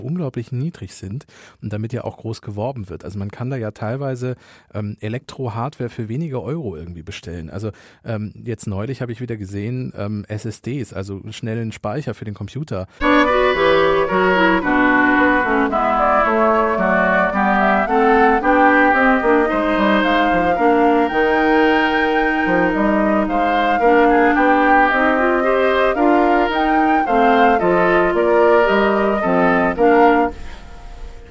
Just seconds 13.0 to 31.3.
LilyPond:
<<
  \new Staff \with { instrumentName = "flute" } { \time 4/4 \tempo 4 = 111 d''4 cis''2 b'4~ | b'4 e''8 d''8 cis''4 d''4~ | d''8 e''8 fis''4 g''4 dis''4~ | dis''4 f''2 g''4~ |
g''2 dis''4 f''4~ | f''4 g''4 dis''2 | f''4 g''4 f''4 dis''4 | d''4 dis''2 f''4 | }
  \new Staff \with { instrumentName = "oboe" } { \time 4/4 cis''8 b'4. ais'4 fis'4~ | fis'4 e'2 fis'4 | g'4 a'4 g'2 | c''2 ais'2~ |
ais'2. c''4 | ais'8 gis'8 g'2 c''4 | ais'2 c''4 a'4 | ais'2 a'4 ais'4 | }
  \new Staff \with { instrumentName = "clarinet" } { \time 4/4 d'8 fis'8 g'4 fis'8 e'8 d'4~ | d'8 cis'8 b4 a2 | b4 c'4 d'4 c'8 d'8 | dis'2 d'4 dis'4~ |
dis'1 | d'2 dis'8 f'8 g'4 | f'4 dis'4 c'4 f'4~ | f'4 g'4 c'4 d'4 | }
  \new Staff \with { instrumentName = "bassoon" } { \time 4/4 b4 e4 fis4 b,4 | b8 a8 gis4 a4 fis4 | g4 a4 b4 c'8 ais8 | gis8 g8 gis8 f8 ais4 dis4~ |
dis4. f8 g4 gis4 | ais4 b4 c'2 | d'4 dis'4 a4 f4 | ais4 g4 f4 ais4 | }
>>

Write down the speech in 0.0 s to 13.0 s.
unglaublich niedrig sind und damit ja auch groß geworben wird. Also man kann da ja teilweise ähm, Elektro-Hardware für wenige Euro irgendwie bestellen. Also ähm, jetzt neulich habe ich wieder gesehen, ähm, SSDs, also schnellen Speicher für den Computer,